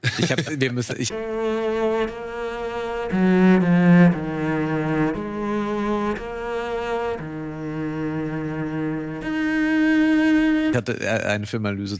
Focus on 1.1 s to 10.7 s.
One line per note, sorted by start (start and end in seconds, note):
1.10 2.08 A3
2.08 3.10 A#3
3.11 3.61 F#3
3.61 4.12 F3
4.13 5.14 D#3
5.14 6.16 G#3
6.16 7.18 A#3
7.19 9.21 D#3
9.21 10.73 D#4